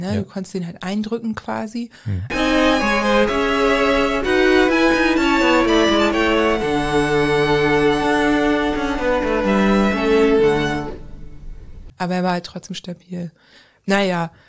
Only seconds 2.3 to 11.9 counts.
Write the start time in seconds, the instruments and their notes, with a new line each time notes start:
2.30 cello C4, viola D#4, violin G#5
2.36 violin D#5
2.79 cello G#3, viola G#4, violin C#5
3.03 violin C5
3.26 cello C#4, violin C#5 E5
4.21 cello D#4, viola F#4, violin B4 F#5
4.68 cello E4, viola E4, violin G#5
4.93 cello D#4
5.16 cello C#4, violin C#5 A5
5.41 cello B3
5.64 cello A3, violin D5 B5
5.89 cello G#3
5.99 violin A5
6.11 cello A3, violin C#5 G5
6.36 violin F#5
6.59 cello D3, viola D4, violin A4
8.01 cello D4
8.75 cello C#4
8.98 cello B3, violin B4
9.23 cello A3
9.44 cello G3, violin E5
9.92 cello A3, viola C#4, violin A4
10.39 cello D3, viola A3, violin F#5